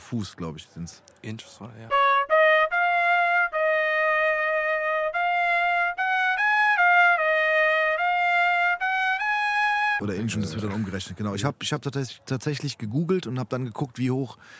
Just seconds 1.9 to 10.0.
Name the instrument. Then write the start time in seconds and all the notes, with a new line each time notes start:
trumpet
1.90 C#5
2.29 D#5
2.70 F5
3.51 D#5
5.13 F5
5.97 F#5
6.37 G#5
6.77 F5
7.17 D#5
7.97 F5
8.79 F#5
9.19 G#5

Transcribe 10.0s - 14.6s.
Oder Inchen, das wird dann umgerechnet. Genau. Ich habe ich hab tatsächlich, tatsächlich gegoogelt und habe dann geguckt, wie hoch.